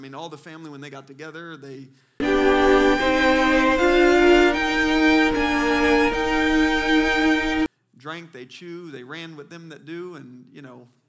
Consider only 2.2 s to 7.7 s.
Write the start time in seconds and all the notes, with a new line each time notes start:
2.20 B3 D4 G4 G5
2.98 C4 D#4 C5
3.77 D4 F4 F5
4.19 A#4
4.52 D#4 G5
5.34 A#3 D4 G#5
6.11 D#4 G5